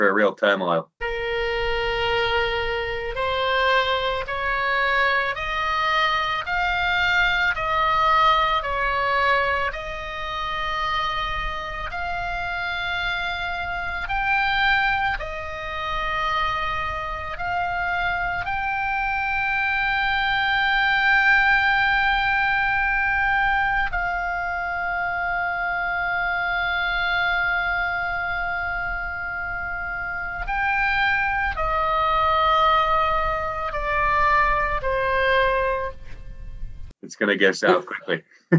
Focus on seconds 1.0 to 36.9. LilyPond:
\new Staff \with { instrumentName = "oboe" } { \time 4/4 \tempo 4 = 55 ais'2 c''4 cis''4 | dis''4 f''4 dis''4 cis''4 | dis''2 f''2 | g''4 dis''2 f''4 |
g''1~ | g''4 f''2.~ | f''2. g''4 | dis''2 d''4 c''4 | }